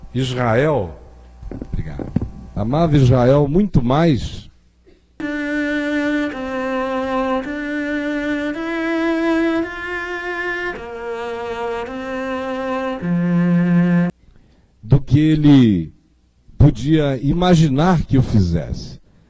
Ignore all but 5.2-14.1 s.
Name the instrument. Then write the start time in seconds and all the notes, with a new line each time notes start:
cello
5.20 D4
6.32 C4
7.43 D4
8.54 E4
9.62 F4
10.76 A#3
11.87 C4
13.01 F3